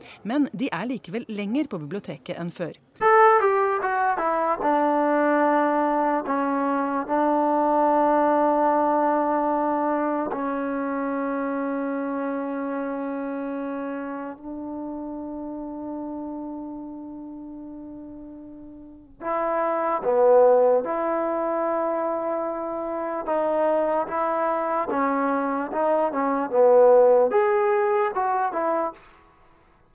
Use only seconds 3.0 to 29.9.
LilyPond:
\new Staff \with { instrumentName = "trombone" } { \time 4/4 \tempo 4 = 74 a'8 g'8 fis'8 e'8 d'2 | cis'4 d'2.~ | d'4 cis'2.~ | cis'2 d'2~ |
d'1 | e'4 b4 e'2~ | e'4 dis'4 e'4 cis'4 | dis'8 cis'8 b4 gis'4 fis'8 e'8 | }